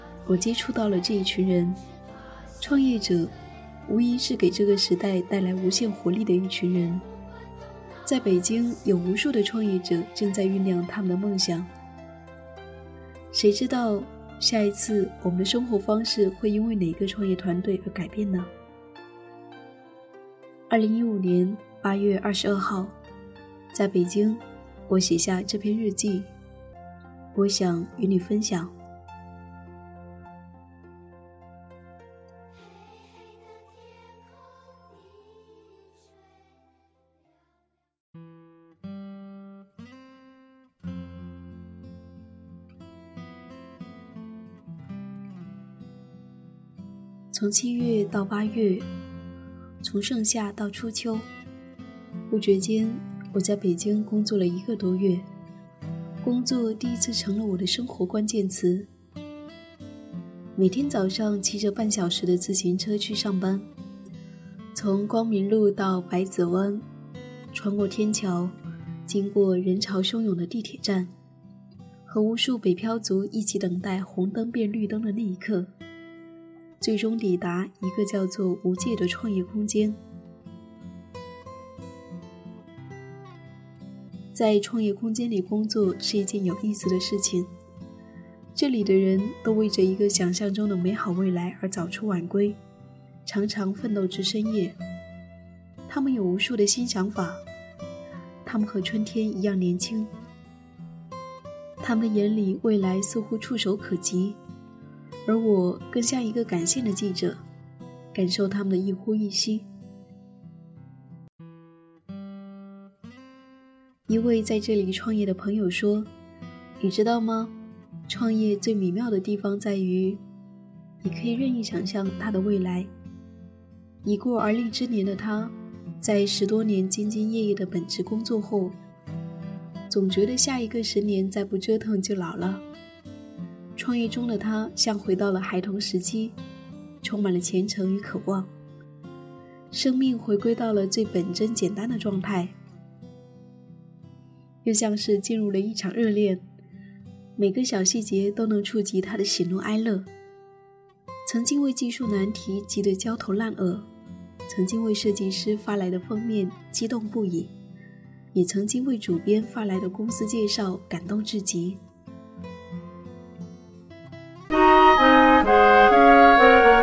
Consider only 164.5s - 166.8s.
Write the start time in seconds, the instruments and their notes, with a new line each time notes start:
164.50 bassoon D#4, clarinet F#4, oboe D#5, flute A#5
164.96 bassoon C4, clarinet D#4, flute G#5
165.42 bassoon G#3, clarinet G#4, oboe C5, flute F#5
165.90 bassoon C#4, oboe C#5, flute F5
166.37 bassoon C4, clarinet A#4, flute F#5
166.62 bassoon A#3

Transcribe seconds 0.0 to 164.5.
我接触到了这一群人，创业者。无疑是给这个时代带来无限活力的一群人。在北京，有无数的创业者正在酝酿他们的梦想。谁知道下一次我们的生活方式会因为哪个创业团队而改变呢？二零一五年八月二十二号，在北京，我写下这篇日记，我想与你分享。从七月到八月，从盛夏到初秋，不觉间，我在北京工作了一个多月。工作第一次成了我的生活关键词。每天早上骑着半小时的自行车去上班，从光明路到百子湾，穿过天桥，经过人潮汹涌的地铁站，和无数北漂族一起等待红灯变绿灯的那一刻。最终抵达一个叫做“无界”的创业空间。在创业空间里工作是一件有意思的事情。这里的人都为着一个想象中的美好未来而早出晚归，常常奋斗至深夜。他们有无数的新想法，他们和春天一样年轻。他们的眼里未来似乎触手可及。而我更像一个感性的记者，感受他们的一呼一吸。一位在这里创业的朋友说：“你知道吗？创业最美妙的地方在于，你可以任意想象他的未来。已过而立之年的他，在十多年兢兢业业的本职工作后，总觉得下一个十年再不折腾就老了。”创业中的他像回到了孩童时期，充满了虔诚与渴望。生命回归到了最本真简单的状态，又像是进入了一场热恋，每个小细节都能触及他的喜怒哀乐。曾经为技术难题急得焦头烂额，曾经为设计师发来的封面激动不已，也曾经为主编发来的公司介绍感动至极。